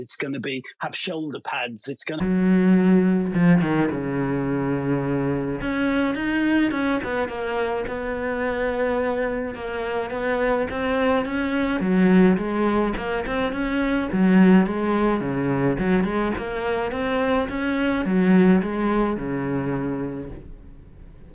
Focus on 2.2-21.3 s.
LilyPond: \new Staff \with { instrumentName = "cello" } { \time 4/4 \tempo 4 = 106 fis2 f8 dis8 cis4~ | cis2 cis'4 dis'4 | cis'8 b8 ais4 b2~ | b4 ais4 b4 c'4 |
cis'4 fis4 gis4 ais8 c'8 | cis'4 fis4 gis4 cis4 | fis8 gis8 ais4 c'4 cis'4 | fis4 gis4 cis2 | }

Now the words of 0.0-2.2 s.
It's going to be have shoulder pads. It's going